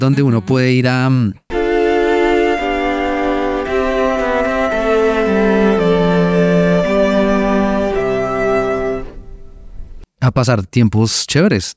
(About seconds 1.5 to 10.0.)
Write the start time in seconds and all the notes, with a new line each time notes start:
1.50 D4 F4 A4 F5
2.58 B3 D4 G4
3.64 C4 E5
4.19 B3
4.45 C4
4.70 A3 A4
5.26 G3
5.76 F3 D5
6.83 G3 B3 G4
7.94 C3 G3 E5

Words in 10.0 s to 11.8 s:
a pasar tiempos chéveres.